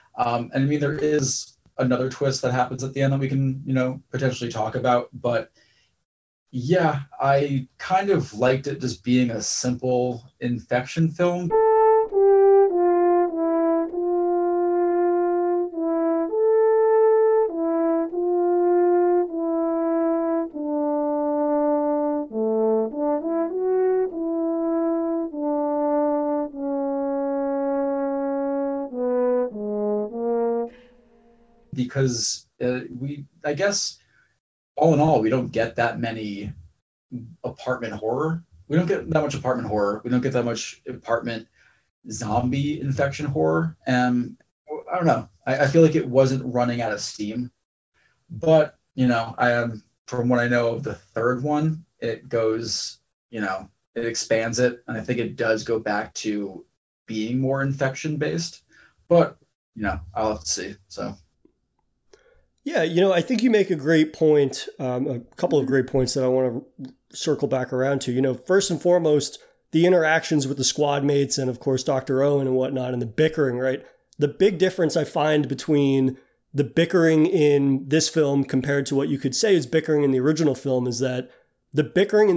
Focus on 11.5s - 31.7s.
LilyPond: \new Staff \with { instrumentName = "horn" } { \time 4/4 \tempo 4 = 100 a'4 g'4 f'4 e'4 | f'2. e'4 | a'2 e'4 f'4~ | f'4 e'2 d'4~ |
d'2 a4 d'8 e'8 | fis'4 e'2 d'4~ | d'4 cis'2.~ | cis'4 b4 gis4 ais4 | }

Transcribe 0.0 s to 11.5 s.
um, and I mean, there is another twist that happens at the end that we can, you know, potentially talk about. But yeah, I kind of liked it just being a simple infection film